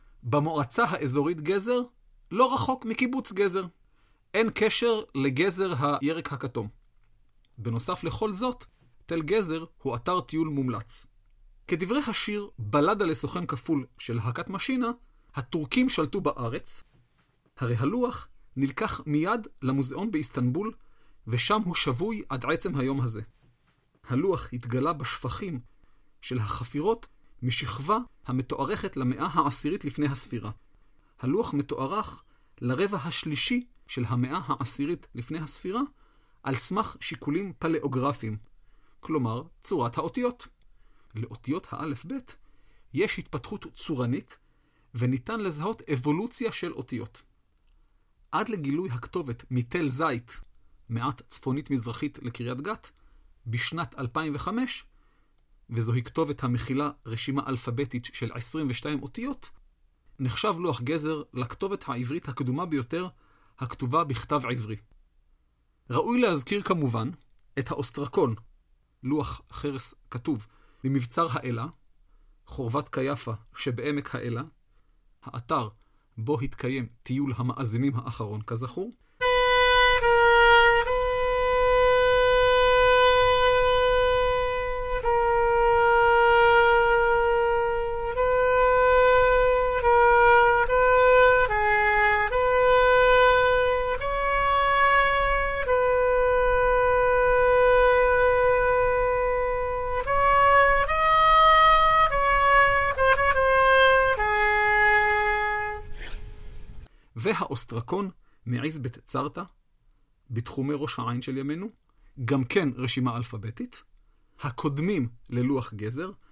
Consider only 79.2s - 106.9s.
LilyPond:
\new Staff \with { instrumentName = "oboe" } { \time 4/4 \tempo 4 = 72 b'4 ais'4 b'2~ | b'2. ais'4~ | ais'2~ ais'8. b'4~ b'16~ | b'8. ais'4 b'4 gis'4 b'16~ |
b'4.~ b'16 cis''2 b'16~ | b'1~ | b'4 cis''4 dis''4. cis''8~ | cis''8 c''16 cis''16 c''4 gis'2 | }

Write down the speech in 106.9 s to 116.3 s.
והאוסטרקון מעזבת צרטה, בתחומי ראש העין של ימינו, גם כן רשימה אלפביתית, הקודמים ללוח גזר,